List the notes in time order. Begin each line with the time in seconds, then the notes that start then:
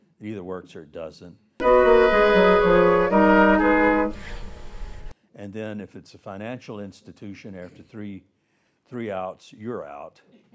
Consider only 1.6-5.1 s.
1.60 B3 F#4 B4 D#5
1.84 A#3
2.09 G#3 G#4
2.34 F#3
2.60 F3 C#5
3.10 G3 D#4 A#4 D#5
3.58 G#3 G#4 B4